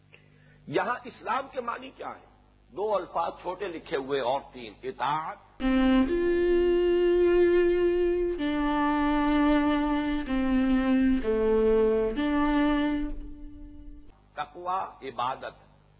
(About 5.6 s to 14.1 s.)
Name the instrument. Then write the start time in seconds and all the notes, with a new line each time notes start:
viola
5.60 C4
6.07 F4
8.38 D4
10.26 C4
11.23 A3
12.16 D4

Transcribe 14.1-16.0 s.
تقوا عبادت۔